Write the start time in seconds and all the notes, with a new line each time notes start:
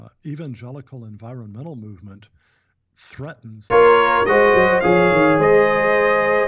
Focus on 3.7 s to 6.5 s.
3.70 A#3 F4 A#4 C#5
4.25 G#3 F#4 C5 D#5
4.54 F#3
4.80 F3 G#4 C#5 F5
5.11 D#3
5.38 G#3 C5 D#5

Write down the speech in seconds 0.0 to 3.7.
evangelical environmental movement threatens